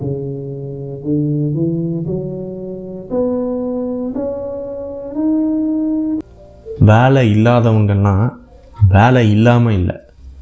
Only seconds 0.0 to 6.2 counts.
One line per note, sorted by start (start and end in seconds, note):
0.00 1.03 C#3
1.03 1.54 D3
1.54 2.05 E3
2.05 3.09 F#3
3.10 4.13 B3
4.14 5.14 C#4
5.14 6.17 D#4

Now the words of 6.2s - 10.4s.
வேலை இல்லாதவங்கள்லாம் வேலை இல்லாமல் இல்லை.